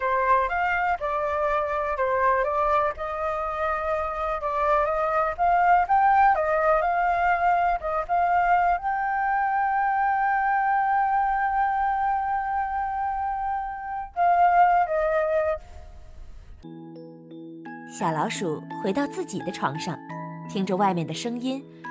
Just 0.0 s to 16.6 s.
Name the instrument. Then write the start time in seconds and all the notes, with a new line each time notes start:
flute
0.00 C5
0.49 F5
1.00 D5
1.97 C5
2.44 D5
2.96 D#5
4.41 D5
4.85 D#5
5.37 F5
5.88 G5
6.35 D#5
6.81 F5
7.80 D#5
8.08 F5
8.77 G5
14.15 F5
14.86 D#5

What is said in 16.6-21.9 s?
小老鼠回到自己的床上，听着外面的声音，